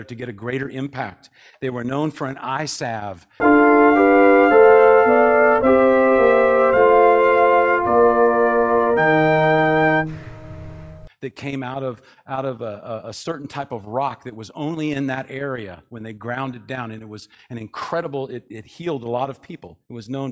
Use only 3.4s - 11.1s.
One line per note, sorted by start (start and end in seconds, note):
3.40 4.50 D4
3.40 3.95 F4
3.40 3.96 A4
3.40 5.62 F5
3.95 4.50 G4
3.95 4.49 B4
4.49 5.05 A3
4.49 5.61 A4
4.49 5.05 C5
5.05 5.60 B3
5.05 5.60 D5
5.60 6.17 C4
5.60 6.75 G4
5.60 7.82 C5
5.60 6.72 E5
6.17 6.72 A#3
6.72 7.84 A3
6.72 8.95 F4
6.72 7.83 F5
7.85 8.96 A#3
7.85 10.07 A#4
7.85 8.96 D5
8.95 10.07 D#3
8.95 10.06 D#4
8.95 10.07 G5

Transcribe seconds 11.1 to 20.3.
that came out of, out of a, a, certain type of rock that was only in that area when they ground it down. And it was an incredible, it, it healed a lot of people. It was known